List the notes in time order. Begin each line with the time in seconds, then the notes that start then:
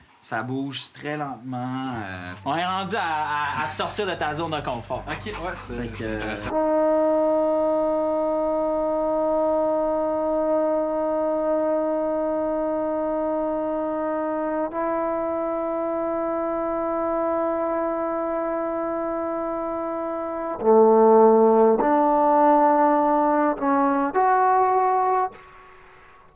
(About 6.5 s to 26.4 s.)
6.50 D#4
14.71 E4
20.61 A3
21.80 D4
23.56 C#4
24.14 F#4